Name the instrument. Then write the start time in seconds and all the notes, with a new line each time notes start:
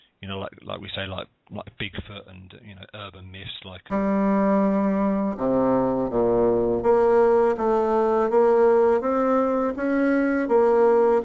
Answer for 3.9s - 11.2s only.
bassoon
3.90 G3
5.37 C3
6.10 A#2
6.82 A#3
7.57 A3
8.30 A#3
9.00 C4
9.76 C#4
10.48 A#3